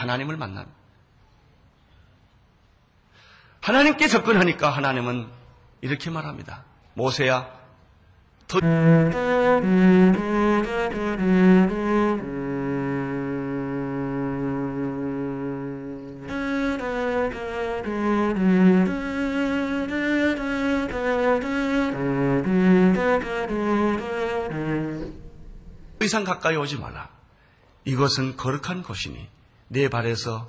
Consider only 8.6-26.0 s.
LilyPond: \new Staff \with { instrumentName = "cello" } { \time 4/4 \tempo 4 = 117 e4 b4 fis4 gis4 | ais8 gis8 fis4 gis4 cis4~ | cis1~ | cis2. cis'4 |
b4 ais4 gis4 fis4 | cis'2 d'4 cis'4 | b4 cis'4 cis4 fis4 | b8 ais8 gis4 ais4 dis4 | }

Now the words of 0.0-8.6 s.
하나님을 만납니다. 하나님께 접근하니까 하나님은 이렇게 말합니다. 모세야, 더